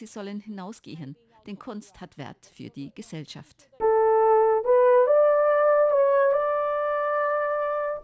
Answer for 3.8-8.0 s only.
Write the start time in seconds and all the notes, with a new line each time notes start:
3.80 A4
4.64 B4
5.07 D5
5.90 C#5
6.32 D5